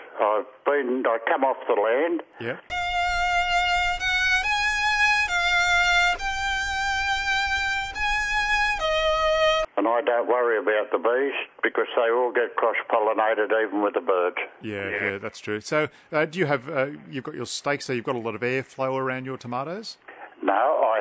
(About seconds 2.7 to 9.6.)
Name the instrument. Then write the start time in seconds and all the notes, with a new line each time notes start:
violin
2.70 F5
3.99 F#5
4.43 G#5
5.28 F5
6.19 G5
7.95 G#5
8.79 D#5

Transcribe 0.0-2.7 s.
I've been. I come off the land. Yeah.